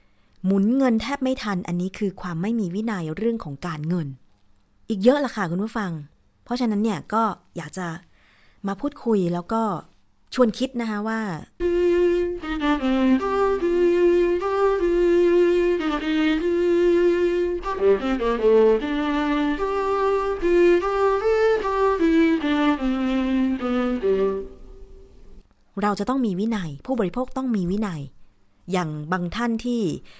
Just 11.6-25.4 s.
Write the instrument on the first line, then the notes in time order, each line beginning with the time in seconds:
viola
11.60 F4
12.42 D#4
12.60 D4
12.79 C4
13.19 G4
13.60 F4
14.40 G4
14.79 F4
15.79 D#4
15.89 D4
16.00 D#4
16.39 F4
17.63 G4
17.78 G3
17.99 C4
18.19 A#3
18.39 A3
18.81 D4
19.58 G4
20.41 F4
20.81 G4
21.20 A4
21.62 G4
21.99 E4
22.41 D4
22.77 C4
23.60 B3
24.01 G3